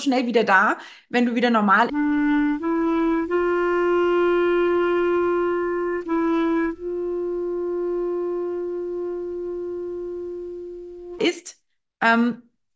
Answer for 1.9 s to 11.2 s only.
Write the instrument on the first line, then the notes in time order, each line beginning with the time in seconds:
clarinet
1.90 D4
2.59 E4
3.27 F4
6.05 E4
6.73 F4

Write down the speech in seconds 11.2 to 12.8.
isst, ähm,